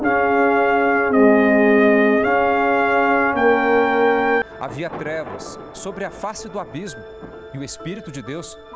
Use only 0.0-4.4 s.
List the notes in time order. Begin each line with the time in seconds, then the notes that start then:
0.00 C#4 G#4 F5
1.10 G#3 C4 D#5
2.20 C#4 F5
3.33 A#3 A#4 G5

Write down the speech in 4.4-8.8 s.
Havia trevas sobre a face do abismo e o Espírito de Deus